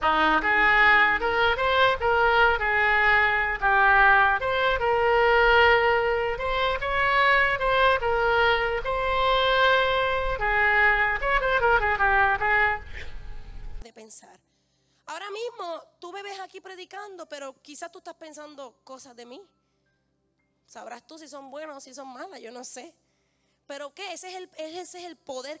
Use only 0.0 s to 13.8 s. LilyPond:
\new Staff \with { instrumentName = "oboe" } { \time 4/4 \tempo 4 = 150 dis'4 gis'2 ais'4 | c''4 ais'4. gis'4.~ | gis'4 g'2 c''4 | ais'1 |
c''4 cis''2 c''4 | ais'2 c''2~ | c''2 gis'2 | cis''8 c''8 ais'8 gis'8 g'4 gis'4 | }